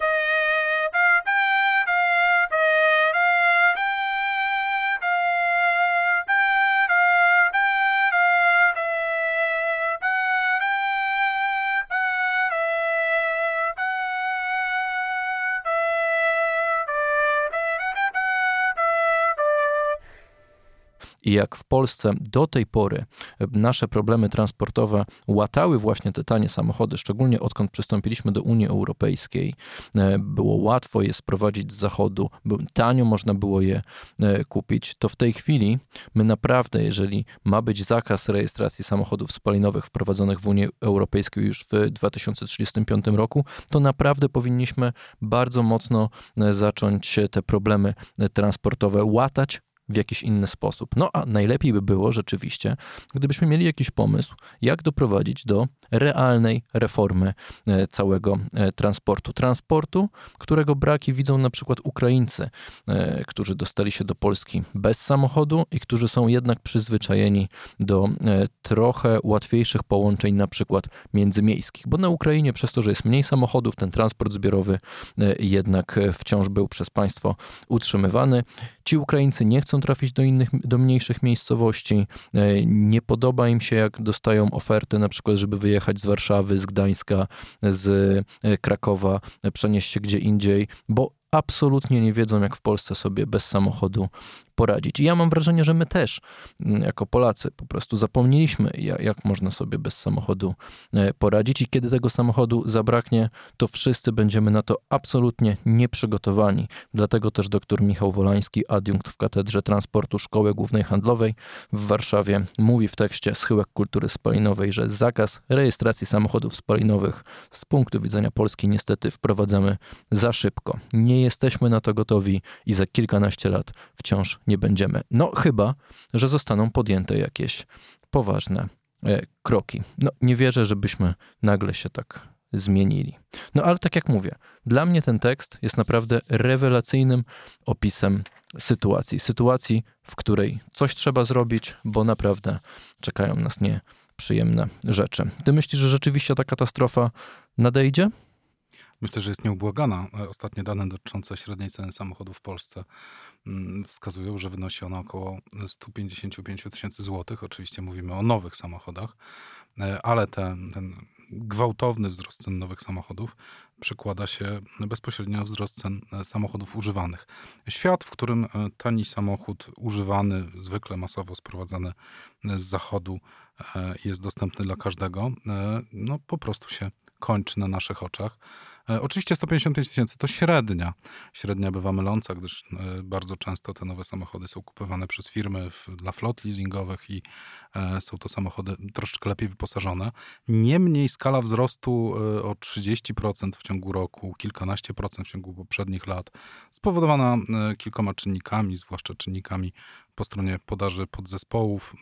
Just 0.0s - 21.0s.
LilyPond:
\new Staff \with { instrumentName = "trumpet" } { \time 4/4 \tempo 4 = 96 dis''4. f''8 g''4 f''4 | dis''4 f''4 g''2 | f''2 g''4 f''4 | g''4 f''4 e''2 |
fis''4 g''2 fis''4 | e''2 fis''2~ | fis''4 e''2 d''4 | e''8 fis''16 g''16 fis''4 e''4 d''4 | }